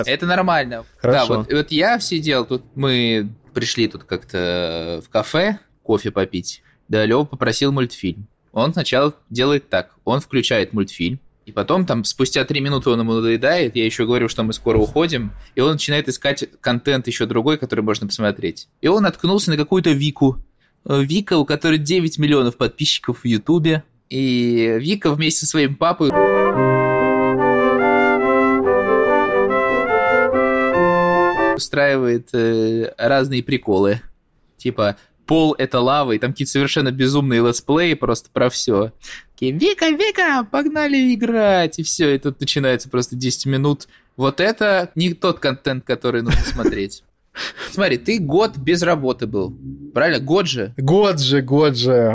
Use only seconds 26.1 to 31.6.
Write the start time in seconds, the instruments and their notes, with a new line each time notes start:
26.10 tuba G3, trombone D4, horn B4, trumpet D5
26.34 trombone D#4
26.44 trombone F4
26.53 tuba C3, trombone D#4, horn G4, trumpet C5
26.99 tuba C4
27.36 tuba B3, trombone D4, trumpet D5
27.59 trombone C4
27.78 trombone D4, trumpet F5
28.19 trombone C4, tuba C4, trumpet E5
28.64 tuba G3, trombone B3, trumpet D5
28.85 tuba A3, trombone C4
29.04 tuba B3, trombone D4
29.27 tuba G3, trombone B3
29.47 trombone C4, tuba C4, trumpet E5
29.71 tuba B3
29.86 tuba A3, trombone A4, horn C5, trumpet F5
30.10 tuba B3
30.32 tuba C4, trombone G4, trumpet E5
30.71 tuba F3, trombone F4, trumpet A5
31.13 tuba F4
31.35 tuba E4, trombone G4, horn C#5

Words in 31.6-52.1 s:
устраивает э, разные приколы. Типа, пол это лава, и там какие-то совершенно безумные летсплеи просто про все. Такие, Вика, Вика, погнали играть, и все, и тут начинается просто 10 минут. Вот это не тот контент, который нужно смотреть. Смотри, ты год без работы был, правильно? Год же. Год же, год же.